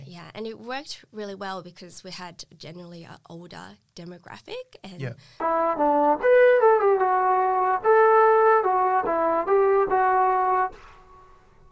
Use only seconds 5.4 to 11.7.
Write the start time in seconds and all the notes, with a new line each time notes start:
5.40 E4
5.77 D4
6.22 B4
6.60 A4
6.80 G4
6.99 F#4
7.84 A4
8.63 F#4
9.06 E4
9.46 G4
9.90 F#4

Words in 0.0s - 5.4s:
Yeah, and it worked really well because we had generally an older demographic, and Yeah.